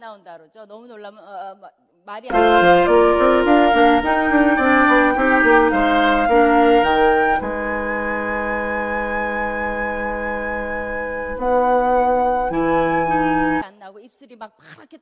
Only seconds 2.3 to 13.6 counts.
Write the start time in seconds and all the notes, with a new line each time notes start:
2.30 A3 F4 C5 F5
2.60 F3
2.86 A#3 D5
2.92 A#4
3.19 C4
3.44 D4 F5
3.72 A#3 D4
4.02 D#4 G5
4.30 D4
4.56 C4 D4 D5
4.88 B3
5.14 C4 D#4 G4
5.43 A#3
5.70 G#3 C5 F5
6.27 A#3 D4 A#4
6.82 D#3 D#4 G5
7.38 G#3 B4 G#5
11.36 B3 F#5
12.49 E3 E4 G#5
13.06 D#4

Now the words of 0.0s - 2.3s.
나온다 그러죠. 너무 놀라면 어, 어, 말이